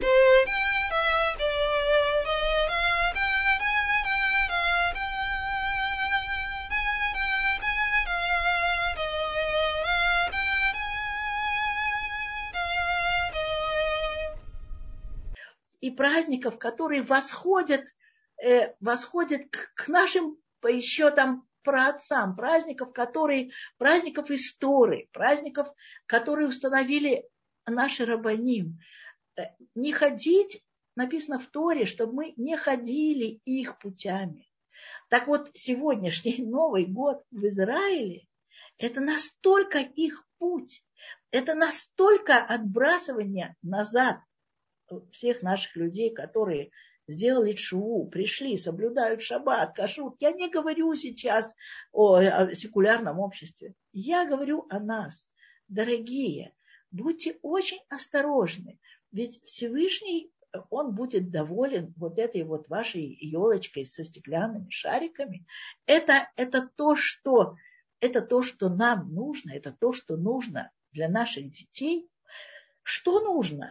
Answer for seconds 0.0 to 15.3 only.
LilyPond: \new Staff \with { instrumentName = "violin" } { \time 4/4 \tempo 4 = 134 c''4 g''4 e''4 d''4~ | d''4 dis''4 f''4 g''4 | gis''4 g''4 f''4 g''4~ | g''2. gis''4 |
g''4 gis''4 f''2 | dis''2 f''4 g''4 | gis''1 | f''4.~ f''16 dis''2~ dis''16 | }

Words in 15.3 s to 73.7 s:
и праздников, которые восходят, э, восходят к, к нашим еще там праотцам, праздников, которые, праздников истории, праздников, которые установили наши рабаним. Э, не ходить, написано в Торе, чтобы мы не ходили их путями. Так вот, сегодняшний Новый год в Израиле– это настолько их путь, это настолько отбрасывание назад всех наших людей, которые сделали шву, пришли, соблюдают шаббат, кашрут. Я не говорю сейчас о, о секулярном обществе. Я говорю о нас. Дорогие, будьте очень осторожны. Ведь Всевышний он будет доволен вот этой вот вашей елочкой со стеклянными шариками. Это, это, то, что, это то, что нам нужно, это то, что нужно для наших детей. Что нужно?